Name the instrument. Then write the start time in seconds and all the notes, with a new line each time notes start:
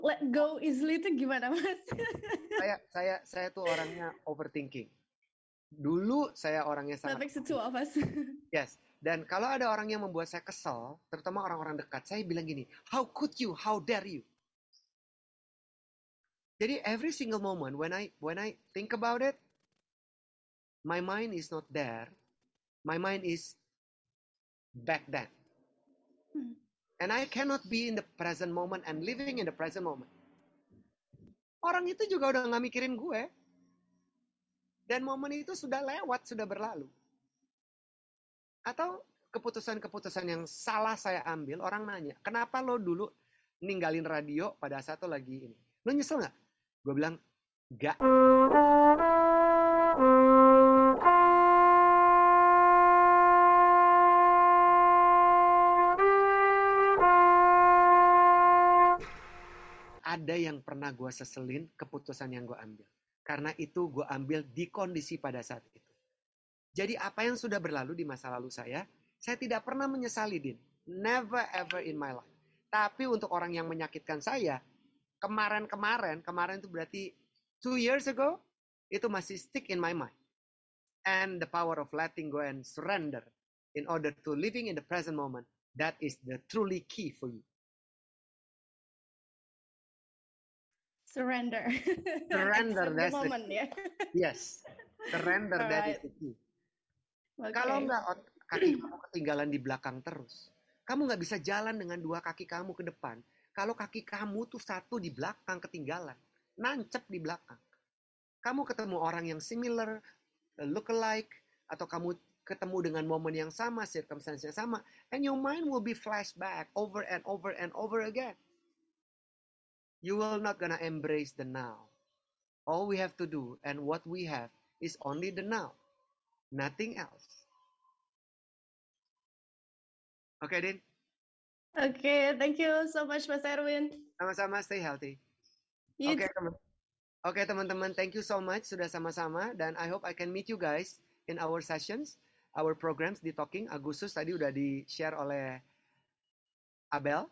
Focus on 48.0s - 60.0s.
trombone
48.00 C4
48.52 D4
48.97 E4
49.97 C4
51.04 F4
55.98 G4
57.00 F4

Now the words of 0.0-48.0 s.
let go easily itu gimana mas? Saya saya saya tuh orangnya overthinking. Dulu saya orangnya That sangat makes the two of us. Yes. Dan kalau ada orang yang membuat saya kesel, terutama orang-orang dekat, saya bilang gini, how could you, how dare you? Jadi every single moment when I when I think about it, my mind is not there. My mind is back then. And I cannot be in the present moment and living in the present moment. Orang itu juga udah nggak mikirin gue. Dan momen itu sudah lewat, sudah berlalu. Atau keputusan-keputusan yang salah saya ambil, orang nanya, kenapa lo dulu ninggalin radio pada saat lo lagi ini? Lo nyesel nggak? Gue bilang, gak